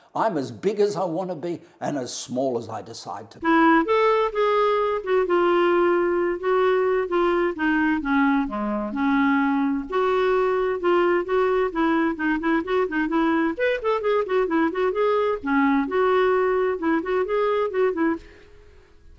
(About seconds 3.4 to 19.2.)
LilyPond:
\new Staff \with { instrumentName = "clarinet" } { \time 4/4 \tempo 4 = 130 e'4 a'4 gis'4. fis'8 | f'2~ f'8 fis'4. | f'4 dis'4 cis'4 gis4 | cis'2 fis'2 |
f'4 fis'4 e'4 dis'8 e'8 | fis'8 dis'8 e'4 b'8 a'8 gis'8 fis'8 | e'8 fis'8 gis'4 cis'4 fis'4~ | fis'4 e'8 fis'8 gis'4 fis'8 e'8 | }